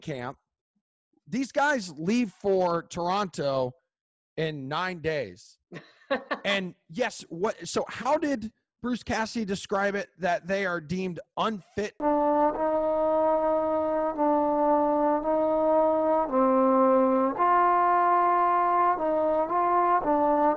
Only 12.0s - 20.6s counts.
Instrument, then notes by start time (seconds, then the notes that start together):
trombone
12.00 D4
12.55 D#4
14.15 D4
15.22 D#4
16.28 C4
17.37 F4
18.97 D#4
19.48 F4
20.03 D4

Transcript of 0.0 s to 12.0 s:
camp. These guys leave for Toronto in 9 days. and yes, what so how did Bruce Cassidy describe it that they are deemed unfit